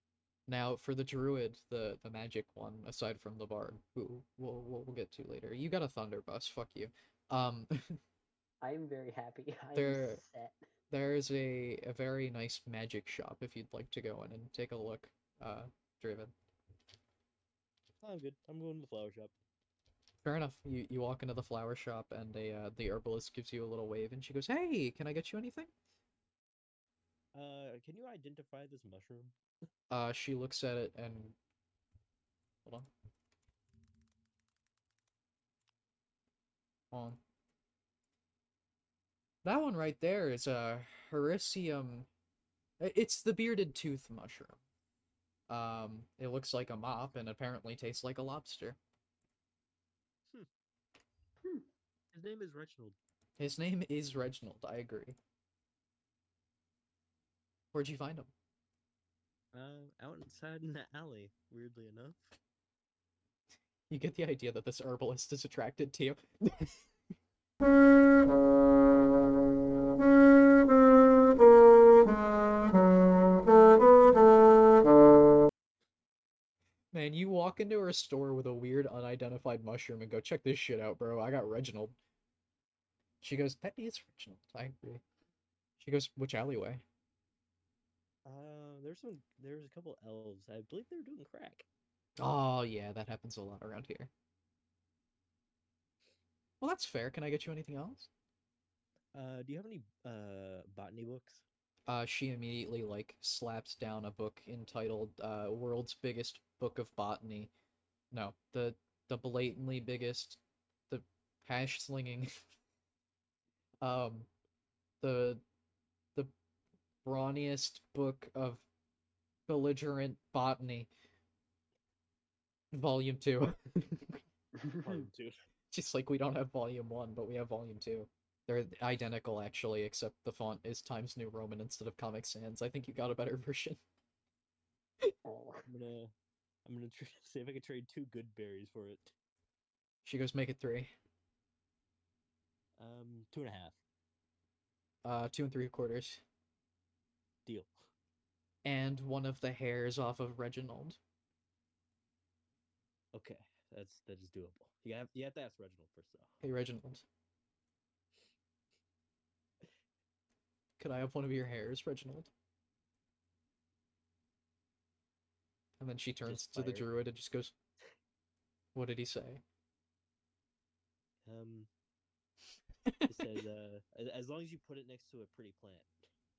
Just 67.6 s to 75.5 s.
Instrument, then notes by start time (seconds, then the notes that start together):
bassoon
67.60 C#4
68.26 C#3
69.97 C#4
70.66 C4
71.37 A#3
72.05 G#3
72.72 F#3
73.45 A3
73.78 B3
74.14 A3
74.83 D3